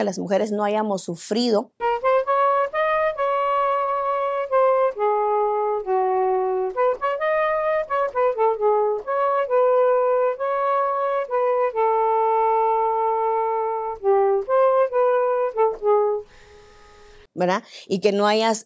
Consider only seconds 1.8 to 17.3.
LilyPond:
\new Staff \with { instrumentName = "saxophone" } { \time 4/4 \tempo 4 = 133 ais'8 c''8 cis''4 dis''4 cis''4~ | cis''2 c''4 gis'4~ | gis'4 fis'2 b'8 cis''8 | dis''4. cis''8 b'8 a'8 gis'4 |
cis''4 b'2 cis''4~ | cis''4 b'4 a'2~ | a'2. g'4 | c''4 b'4. a'8 gis'4 | }